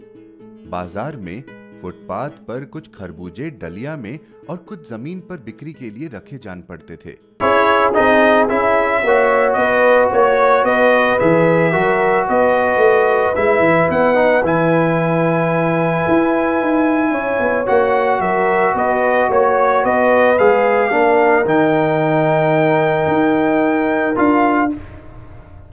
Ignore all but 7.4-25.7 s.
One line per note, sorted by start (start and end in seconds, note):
7.40 7.95 C#4
7.40 7.93 E4
7.40 9.00 G#4
7.40 7.92 C#5
7.93 8.50 C4
7.93 8.48 D#4
7.93 8.48 D#5
8.48 9.03 C#4
8.48 9.03 E4
8.48 9.53 E5
9.03 9.56 A#3
9.03 11.19 F#4
9.03 9.57 C#5
9.53 10.10 B3
9.53 10.10 B4
9.53 10.07 D#5
10.10 10.63 A#3
10.10 10.64 C#5
10.63 11.17 B3
10.63 11.72 B4
10.63 11.18 D#5
11.19 11.75 E3
11.19 11.72 G#4
11.19 12.27 E5
11.72 12.28 F#3
11.72 13.34 F#4
11.72 12.26 A#4
12.26 12.77 B3
12.26 17.11 B4
12.26 13.35 D#5
12.77 13.31 A3
13.35 13.59 G#3
13.35 14.14 E4
13.35 13.89 E5
13.59 13.86 E3
13.89 14.43 B3
13.89 14.44 F#5
14.14 14.41 D#4
14.43 16.05 E3
14.43 17.66 E4
14.43 17.67 G#5
16.07 16.61 E4
16.61 17.10 D#4
17.10 17.38 C#4
17.10 18.19 C#5
17.39 17.66 B3
17.66 18.19 A#3
17.66 20.36 F#4
17.66 18.20 F#5
18.19 18.73 F#3
18.19 18.74 A#4
18.19 18.74 E5
18.74 19.28 B3
18.74 19.29 B4
18.74 19.31 D#5
19.29 19.83 A#3
19.29 19.82 C#5
19.29 19.84 C#5
19.82 20.38 B3
19.82 20.91 B4
19.82 20.38 D#5
20.38 20.92 G#3
20.38 20.90 G#4
20.38 21.46 F5
20.90 21.45 A#3
20.90 21.44 D4
20.90 24.72 A#4
21.45 23.07 D#3
21.45 24.15 D#4
21.45 24.17 G5
23.07 24.15 D#4
24.15 24.72 D4
24.15 24.69 F4
24.15 24.71 F5